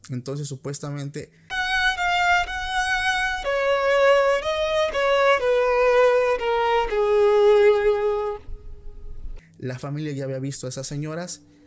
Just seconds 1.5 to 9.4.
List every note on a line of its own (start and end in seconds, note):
1.50 1.97 F#5
1.97 2.46 F5
2.46 3.44 F#5
3.44 4.42 C#5
4.42 4.91 D#5
4.93 5.39 C#5
5.39 6.38 B4
6.39 6.88 A#4
6.89 8.37 G#4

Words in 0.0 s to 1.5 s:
Entonces supuestamente